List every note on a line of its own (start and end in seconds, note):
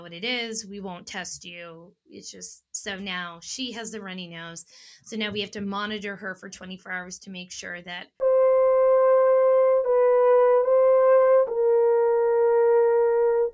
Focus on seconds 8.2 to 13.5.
8.20 9.84 C5
9.84 10.64 B4
10.64 11.46 C5
11.47 13.53 A#4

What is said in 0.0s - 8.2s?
what it is. We won't test you. It's just so now she has the runny nose. So now we have to monitor her for 24 hours to make sure that